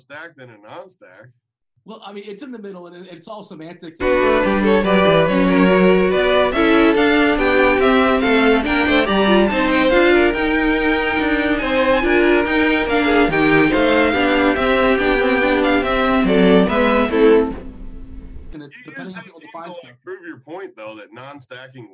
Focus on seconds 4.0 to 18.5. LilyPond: <<
  \new Staff \with { instrumentName = "violin" } { \time 4/4 \tempo 4 = 142 b'4. cis''8 d''4 cis''4~ | cis''4 d''4 e''4 f''4 | g''4 e''4 f''4 g''4 | ais''4 a''8 g''8 f''4 g''4~ |
g''2 gis''2 | g''4 f''4 g''4 f''4~ | f''4 e''4 g''4. f''8 | e''4 d''4 e''4 a'4 | }
  \new Staff \with { instrumentName = "violin" } { \time 4/4 fis'4 g'8 a'8 b'4. ais'8~ | ais'4 b'4 a'2 | g'2 a'4 ais'8 c''8 | d''4 c''4. ais'4.~ |
ais'2 c''4 ais'4~ | ais'4. gis'8 g'4 c''4 | g'1~ | g'4 a'4 b'4 e'4 | }
  \new Staff \with { instrumentName = "viola" } { \time 4/4 d'2 g'4 cis'4 | fis'2 e'4 d'4~ | d'4 c'2 d'4 | g'8 f'8 dis'4 f'4 dis'4~ |
dis'2. f'4 | dis'4 d'4 dis'2 | d'4 c'4 d'8 c'8 d'4 | c'2 b4 c'4 | }
  \new Staff \with { instrumentName = "cello" } { \time 4/4 b8 a8 g4 fis8 e8 fis4~ | fis4 b4 cis'4 d'4 | b4 c'4 a4 ais8 a8 | g4 c'4 d'4 dis'4~ |
dis'4 d'4 c'4 d'4 | dis'4 ais4 dis4 a4 | b4 c'4 b2 | c'4 fis4 gis4 a4 | }
>>